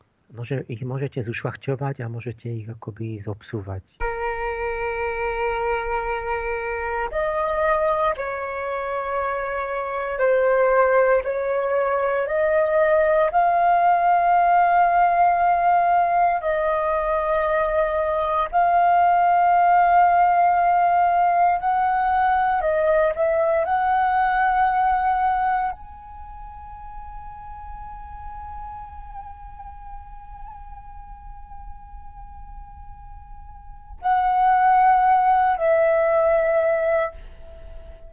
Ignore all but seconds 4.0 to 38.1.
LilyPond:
\new Staff \with { instrumentName = "flute" } { \time 4/4 \tempo 4 = 58 ais'2. dis''4 | cis''2 c''4 cis''4 | dis''4 f''2. | dis''2 f''2~ |
f''4 fis''4 dis''8 e''8 fis''4~ | fis''4 gis''2.~ | gis''1~ | gis''4 fis''4. e''4. | }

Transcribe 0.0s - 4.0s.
no, že ich môžete zušľachťovať a môžete ich akoby zobsúvať.